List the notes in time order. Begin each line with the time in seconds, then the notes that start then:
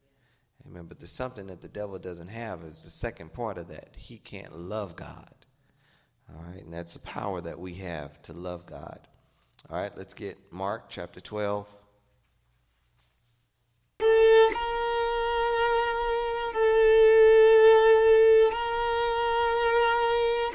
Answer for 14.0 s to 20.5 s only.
14.00 A4
14.53 A#4
16.53 A4
18.51 A#4